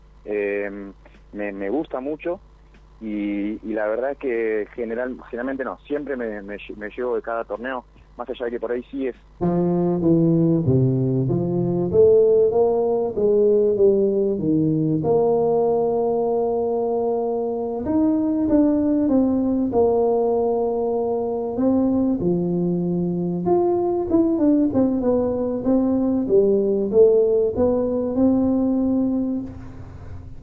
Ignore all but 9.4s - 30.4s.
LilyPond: \new Staff \with { instrumentName = "tuba" } { \time 4/4 \tempo 4 = 96 f4 e4 c4 f4 | a4 ais4 gis4 g4 | dis4 ais2.~ | ais4. dis'4 d'4 c'8~ |
c'8 ais2. c'8~ | c'8 f2 f'4 e'8 | d'8 c'8 b4 c'4 g4 | a4 b4 c'2 | }